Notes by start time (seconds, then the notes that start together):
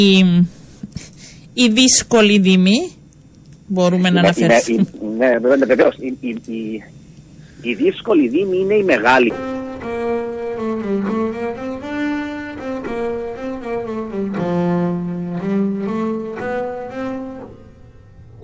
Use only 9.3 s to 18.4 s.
9.30 C4
9.82 A#3
10.57 A3
10.81 G3
11.08 A3
11.33 A#3
11.55 C4
11.81 D4
12.58 C4
12.85 A#3
13.35 C4
13.61 A#3
13.85 A3
14.10 G3
14.37 F3
15.40 G3
15.86 A3
16.39 B3
16.89 C4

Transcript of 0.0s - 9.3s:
οι, οι δύσκολοι δήμοι, μπορούμε να αναφερθούμε. Ναι, βεβαίως. Η δύσκολη δήμη είναι η μεγάλη